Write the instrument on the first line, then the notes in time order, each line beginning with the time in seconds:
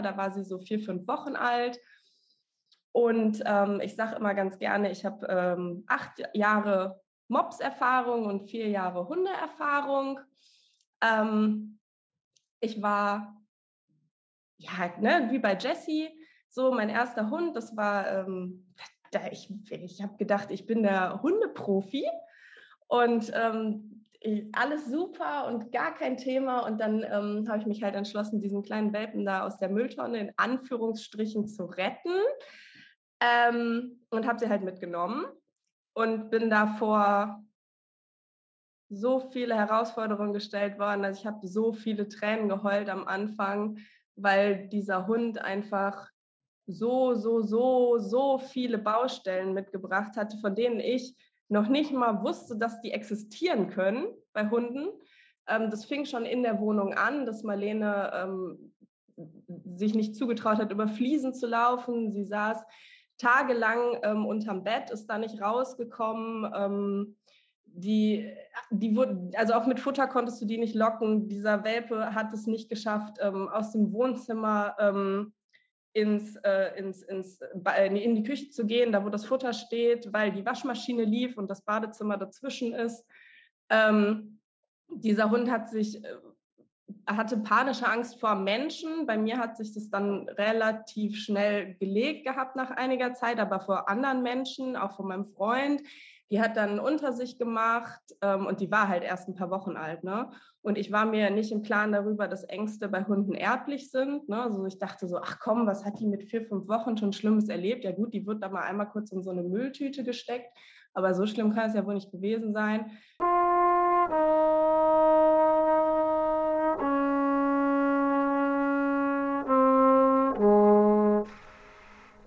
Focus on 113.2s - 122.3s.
trombone
113.20 F4
114.09 D#4
116.80 C#4
119.45 C4
120.36 G#3